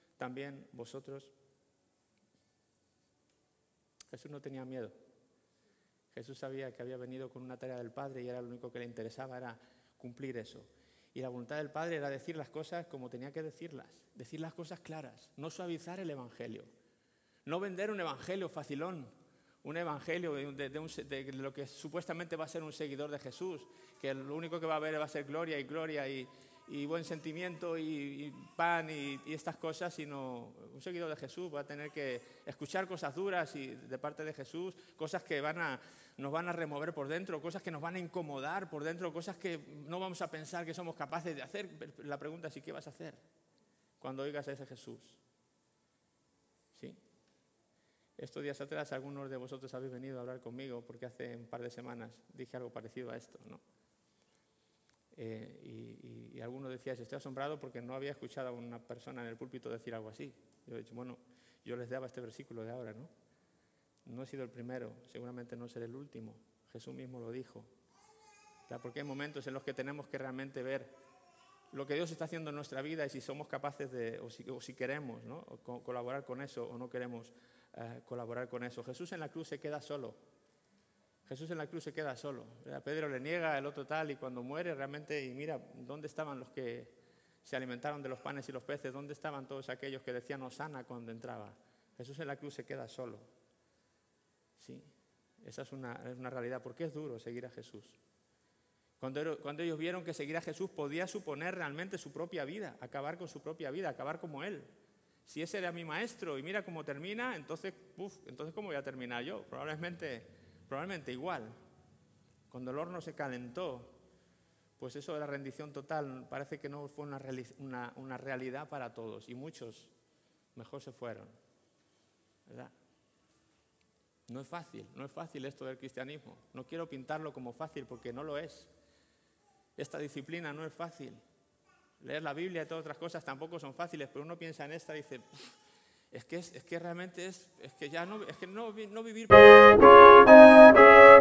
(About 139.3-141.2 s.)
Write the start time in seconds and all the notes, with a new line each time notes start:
139.30 G#3 G#4 C5 D#5
139.79 C#4 F4 G#4 C#5
140.25 C4 D#4 D#5 G#5
140.73 C#4 G#4 C#5 E5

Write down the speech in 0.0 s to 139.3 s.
también vosotros? Jesús no tenía miedo. Jesús sabía que había venido con una tarea del Padre y era lo único que le interesaba era cumplir eso. Y la voluntad del Padre era decir las cosas como tenía que decirlas, decir las cosas claras, no suavizar el Evangelio, no vender un Evangelio facilón, un Evangelio de, lo que supuestamente va a ser un seguidor de Jesús, que lo único que va a ver va a ser gloria y gloria y, y buen sentimiento y, pan y, estas cosas, sino un seguidor de Jesús va a tener que escuchar cosas duras y de parte de Jesús, cosas que van a, nos van a remover por dentro, cosas que nos van a incomodar por dentro, cosas que no vamos a pensar que somos capaces de hacer. La pregunta es, ¿y qué vas a hacer cuando oigas a ese Jesús? ¿Sí? Estos días atrás algunos de vosotros habéis venido a hablar conmigo porque hace un par de semanas dije algo parecido a esto, ¿no? Eh, y, alguno decía, estoy asombrado porque no había escuchado a una persona en el púlpito decir algo así. Yo he dicho, bueno, yo les daba este versículo de ahora, ¿no? No he sido el primero, seguramente no seré el último. Jesús mismo lo dijo. Porque hay momentos en los que tenemos que realmente ver lo que Dios está haciendo en nuestra vida y si somos capaces de, o si, queremos ¿no? colaborar con eso o no queremos eh, colaborar con eso. Jesús en la cruz se queda solo. Jesús en la cruz se queda solo. A Pedro le niega, el otro tal, y cuando muere realmente, y mira, ¿dónde estaban los que se alimentaron de los panes y los peces? ¿Dónde estaban todos aquellos que decían Osana cuando entraba? Jesús en la cruz se queda solo. Sí, esa es una, es una realidad, porque es duro seguir a Jesús. Cuando, cuando, ellos vieron que seguir a Jesús podía suponer realmente su propia vida, acabar con su propia vida, acabar como Él. Si ese era mi maestro y mira cómo termina, entonces, entonces ¿cómo voy a terminar yo? Probablemente, probablemente igual. Cuando el horno se calentó, pues eso de la rendición total parece que no fue una, realidad para todos y muchos mejor se fueron. ¿Verdad? No es fácil, no es fácil esto del cristianismo. No quiero pintarlo como fácil porque no lo es. Esta disciplina no es fácil. Leer la Biblia y todas otras cosas tampoco son fáciles, pero uno piensa en esta y dice, es que, es, que realmente es, es que ya no, es que no, no, vivir